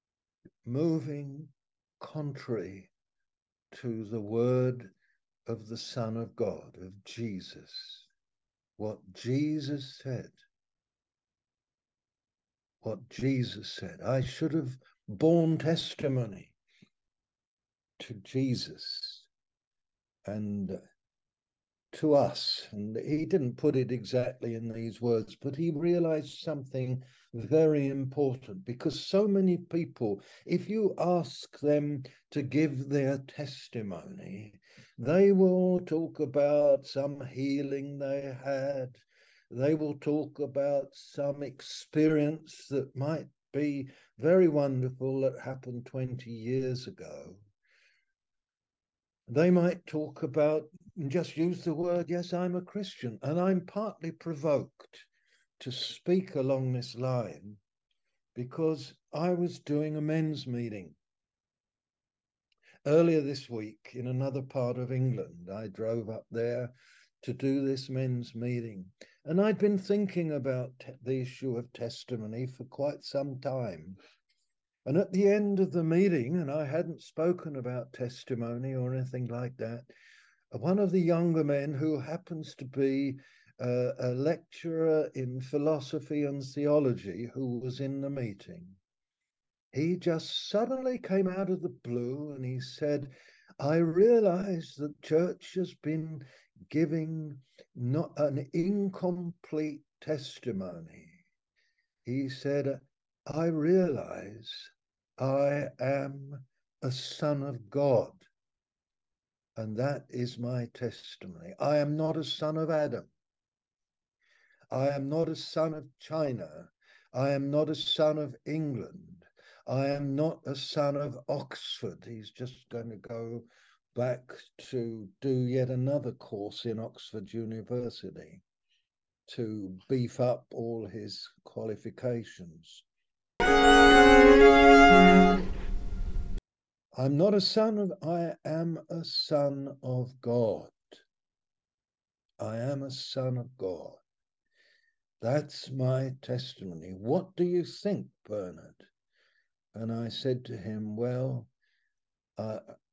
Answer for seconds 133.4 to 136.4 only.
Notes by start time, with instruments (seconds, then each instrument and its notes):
133.40 cello A#3, viola C#4, violin G#4 F#5
133.92 cello C4
134.40 cello C#4, violin F5
134.88 cello F#3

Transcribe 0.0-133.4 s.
moving contrary to the word of the Son of God, of Jesus. What Jesus said. What Jesus said. I should have borne testimony to Jesus and to us. And he didn't put it exactly in these words, but he realized something very important because so many people, if you ask them to give their testimony, they will talk about some healing they had. They will talk about some experience that might be very wonderful that happened 20 years ago. They might talk about, just use the word, yes, I'm a Christian. And I'm partly provoked to speak along this line because I was doing a men's meeting earlier this week in another part of England. I drove up there to do this men's meeting. And I'd been thinking about the issue of testimony for quite some time. And at the end of the meeting, and I hadn't spoken about testimony or anything like that, one of the younger men who happens to be uh, a lecturer in philosophy and theology who was in the meeting, he just suddenly came out of the blue and he said, I realize that church has been giving not an incomplete testimony. He said, I realize I am a son of God. And that is my testimony. I am not a son of Adam. I am not a son of China. I am not a son of England. I am not a son of Oxford. He's just going to go back to do yet another course in Oxford University to beef up all his qualifications.